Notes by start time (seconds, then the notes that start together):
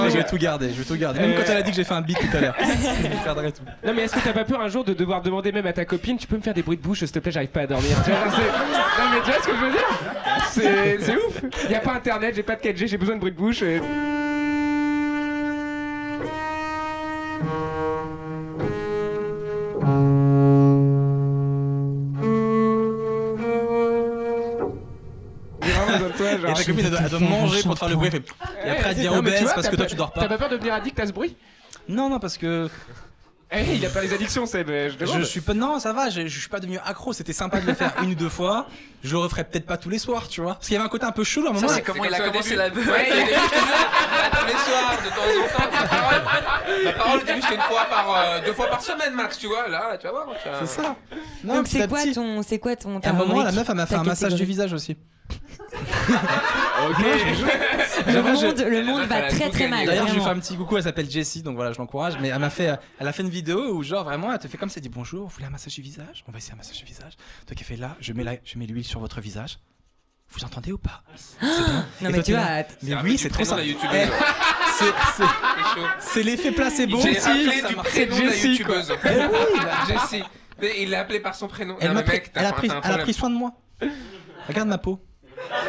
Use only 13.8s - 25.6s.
13.80 D4
16.23 D#4
17.41 D#3
18.63 G#3
19.82 C#3
22.21 A3
23.39 A#3